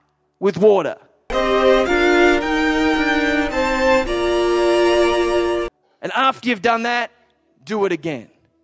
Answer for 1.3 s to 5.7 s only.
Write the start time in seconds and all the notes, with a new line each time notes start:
1.30 C4 G4 C5 D#5
1.85 D4 F4 A#4 F5
2.40 D#4 G5
2.96 D4
3.50 C4 C5 A5
4.05 A#3 F4 D5 A#5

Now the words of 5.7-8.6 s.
And after you've done that, do it again.